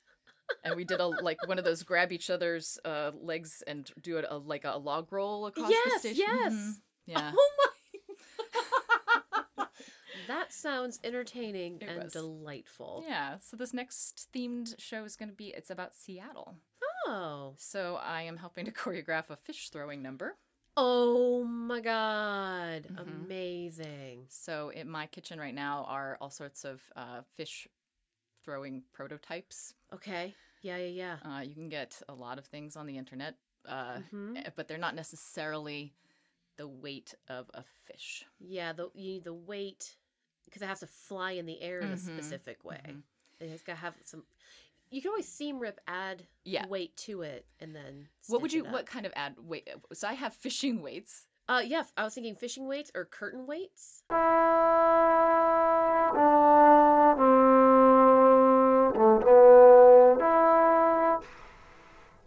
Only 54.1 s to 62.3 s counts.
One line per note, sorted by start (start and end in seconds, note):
54.10 56.13 E4
56.14 57.16 D4
57.16 58.94 C4
58.95 59.21 A3
59.21 60.19 B3
60.19 61.20 E4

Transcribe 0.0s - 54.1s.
And we did a like one of those grab each other's uh, legs and do a, a like a log roll across the Yes, stage. yes. Mhm. Yeah. Oh my! that sounds entertaining and was. delightful. Yeah. So this next themed show is going to be it's about Seattle. Oh. So I am helping to choreograph a fish throwing number. Oh my god. Mm-hmm. Amazing. So in my kitchen right now are all sorts of uh, fish throwing prototypes. Okay. Yeah, yeah, yeah. Uh, you can get a lot of things on the internet, uh, Mm-hmm. eh, but they're not necessarily the weight of a fish. Yeah, the you need the weight because it has to fly in the air in Mm-hmm. a specific way. It has got to have some. You can always seam rip, add Yeah. weight to it, and then. What would you? What kind of add weight? So I have fishing weights. Uh, yeah, I was thinking fishing weights or curtain weights.